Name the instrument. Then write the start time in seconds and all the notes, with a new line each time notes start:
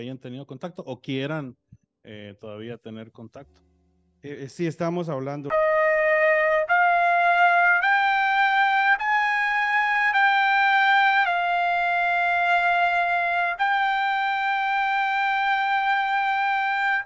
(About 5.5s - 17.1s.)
trumpet
5.50 D#5
6.68 F5
7.81 G5
8.99 G#5
10.13 G5
11.25 F5
13.58 G5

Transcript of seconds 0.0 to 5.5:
hayan tenido contacto o quieran eh, todavía tener contacto? Eh, sí, estamos hablando.